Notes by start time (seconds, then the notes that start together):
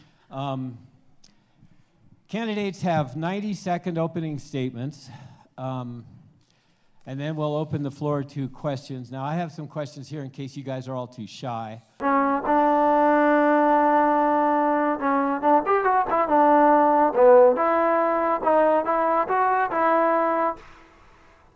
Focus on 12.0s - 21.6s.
12.00 C#4
12.46 D4
14.99 C#4
15.41 D4
15.66 G4
15.84 F#4
16.09 E4
16.28 D4
17.15 B3
17.56 E4
18.43 D#4
18.85 E4
19.28 F#4
19.70 E4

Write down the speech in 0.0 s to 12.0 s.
Um, candidates have 90 second opening statements, um, and then we'll open the floor to questions. Now, I have some questions here in case you guys are all too shy,